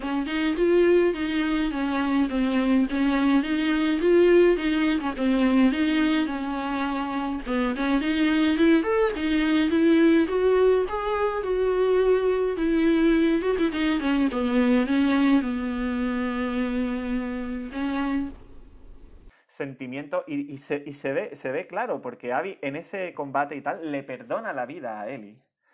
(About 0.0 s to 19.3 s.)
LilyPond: \new Staff \with { instrumentName = "viola" } { \time 4/4 \tempo 4 = 105 cis'8 dis'8 f'4 dis'4 cis'4 | c'4 cis'4 dis'4 f'4 | dis'8. cis'16 c'4 dis'4 cis'4~ | cis'4 b8 cis'8 dis'4 e'8 a'8 |
dis'4 e'4 fis'4 gis'4 | fis'2 e'4. fis'16 e'16 | dis'8 cis'8 b4 cis'4 b4~ | b2. cis'4 | }